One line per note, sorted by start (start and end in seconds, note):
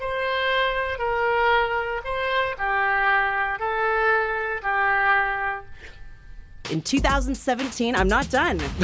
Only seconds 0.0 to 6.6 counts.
0.00 0.98 C5
0.98 2.01 A#4
2.04 2.55 C5
2.58 3.59 G4
3.59 4.62 A4
4.62 5.65 G4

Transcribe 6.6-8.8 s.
In 2017, I'm not done.